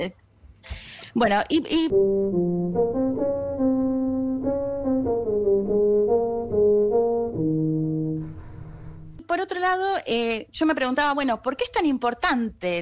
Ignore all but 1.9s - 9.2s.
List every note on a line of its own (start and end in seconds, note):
1.90 2.32 G3
2.32 2.74 F3
2.74 2.93 A#3
2.93 3.14 C4
3.17 3.57 C#4
3.57 4.41 C4
4.43 4.84 C#4
4.84 5.04 C4
5.05 5.25 A#3
5.25 5.43 G#3
5.43 5.64 G3
5.67 6.07 G#3
6.07 6.49 A#3
6.51 6.90 G#3
6.90 7.32 A#3
7.34 8.18 D#3